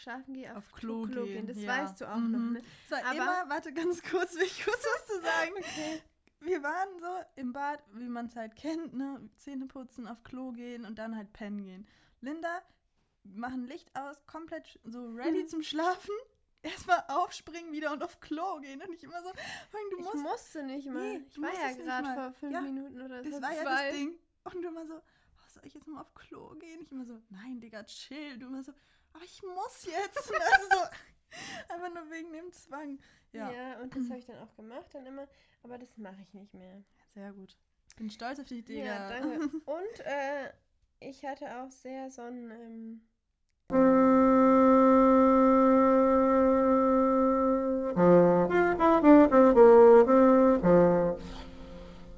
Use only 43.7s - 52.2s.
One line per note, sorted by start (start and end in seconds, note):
43.70 47.95 C4
47.95 48.48 F3
48.48 48.75 F4
48.79 49.01 E4
49.01 49.28 D4
49.30 49.54 C4
49.54 50.05 A#3
50.05 50.58 C4
50.62 51.15 F3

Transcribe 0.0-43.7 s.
schlafen gehe, auf, Auf Klo gehen, Das ja. weißt du auch Mhm. noch, ne? Es war Aber- immer, warte ganz kurz, will ich kurz was zu sagen. Wir waren so im Bad, wie man es halt kennt, ne? Zähne putzen, auf Klo gehen und dann halt pennen gehen. Linda, machen Licht aus, komplett so ready Mhm. zum Schlafen. Erstmal aufspringen wieder und auf Klo gehen. Und ich immer so, du ich musst. musste nicht mal. Nee, ich war ja gerade vor fünf Ja, Minuten oder Das so. war ja zwei. das Ding. Und du immer so, oh, soll ich jetzt mal auf Klo gehen? Ich immer so, nein, Digga, chill. Du immer so, aber ich muss jetzt. Und also einfach nur wegen dem Zwang. Ja, Ja, und das habe ich dann auch gemacht dann immer, aber das mache ich nicht mehr. sehr gut. Bin stolz auf dich, Digga. Ja, danke. Und äh, ich hatte auch sehr so ein, ähm,